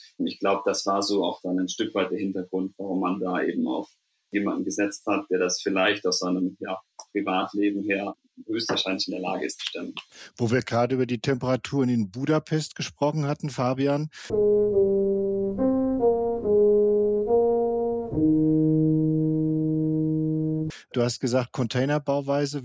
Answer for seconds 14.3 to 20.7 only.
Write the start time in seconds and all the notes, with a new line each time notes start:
14.30 G#3
14.71 G3
15.57 C4
15.99 A#3
16.43 G#3
17.26 A#3
18.12 D#3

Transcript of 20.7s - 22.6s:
du hast gesagt Containerbauweise.